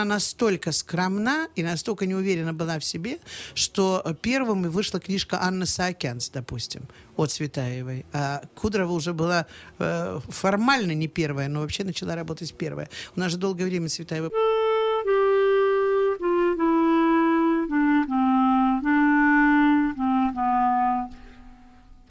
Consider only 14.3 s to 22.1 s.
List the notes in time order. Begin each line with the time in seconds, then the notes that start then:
14.30 A4
15.04 G4
16.19 F4
16.55 E4
17.67 D4
18.06 C4
18.81 D4
19.94 C4
20.32 B3